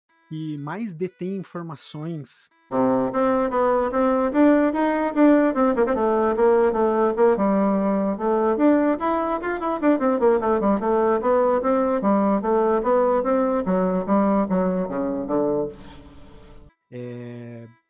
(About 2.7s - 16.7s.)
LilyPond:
\new Staff \with { instrumentName = "bassoon" } { \time 4/4 \tempo 4 = 148 c4 c'4 b4 c'4 | d'4 dis'4 d'4 c'8 ais16 c'16 | a4 ais4 a4 ais8 g8~ | g4. a4 d'4 e'8~ |
e'8 f'8 e'8 d'8 c'8 ais8 a8 g8 | a4 b4 c'4 g4 | a4 b4 c'4 fis4 | g4 fis4 cis4 d4 | }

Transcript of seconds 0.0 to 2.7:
que mais detém informações